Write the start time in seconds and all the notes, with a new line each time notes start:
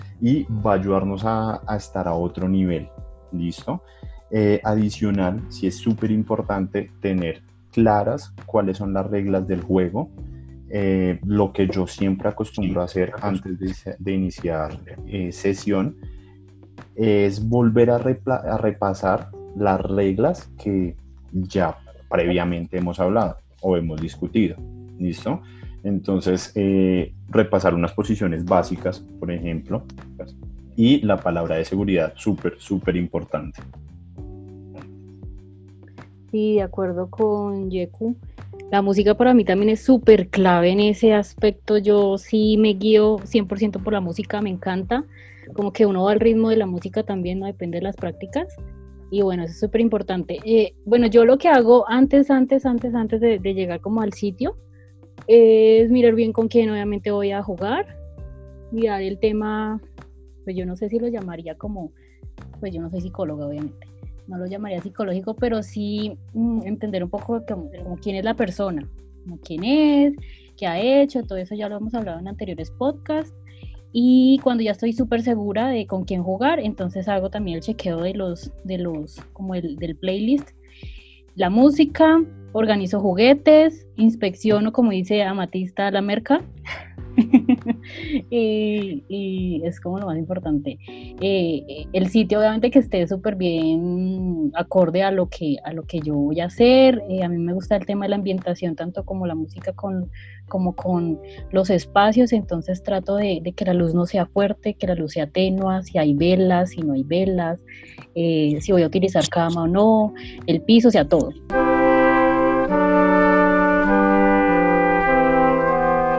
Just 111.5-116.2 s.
111.50 C3 E4 G4 C5
112.67 F#3 D4 A4 D5
113.83 G3 G4 B4
114.47 F3
115.04 E3 C4 C5
115.65 B3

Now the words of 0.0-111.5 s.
y va a ayudarnos a, estar a otro nivel. ¿Listo? Eh, adicional, sí es súper importante tener claras cuáles son las reglas del juego. Eh, lo que yo siempre acostumbro a hacer antes de, iniciar eh, sesión es volver a, a repasar las reglas que ya previamente hemos hablado o hemos discutido. ¿Listo? Entonces, eh, repasar unas posiciones básicas, por ejemplo, y la palabra de seguridad, súper, súper importante. Sí, de acuerdo con Yeku. La música para mí también es súper clave en ese aspecto. Yo sí me guío 100% por la música, me encanta. Como que uno va al ritmo de la música también, no depende de las prácticas. Y bueno, eso es súper importante. Eh, bueno, yo lo que hago antes, antes, antes, antes de, llegar como al sitio, es mirar bien con quién obviamente voy a jugar, mirar el tema, pues yo no sé si lo llamaría como, pues yo no soy psicóloga obviamente, no lo llamaría psicológico, pero sí mm, entender un poco como, quién es la persona, como quién es, qué ha hecho, todo eso ya lo hemos hablado en anteriores podcasts. Y cuando ya estoy súper segura de con quién jugar, entonces hago también el chequeo de los, de los, como el del playlist, la música, organizo juguetes, inspecciono, como dice Amatista, la merca. y, es como lo más importante. Eh, el sitio obviamente que esté súper bien acorde a lo que, a lo que yo voy a hacer. Eh, a mí me gusta el tema de la ambientación, tanto como la música con, como con los espacios, entonces trato de, que la luz no sea fuerte, que la luz sea tenua, si hay velas, si no hay velas, eh, si voy a utilizar cama o no, el piso, o sea, todo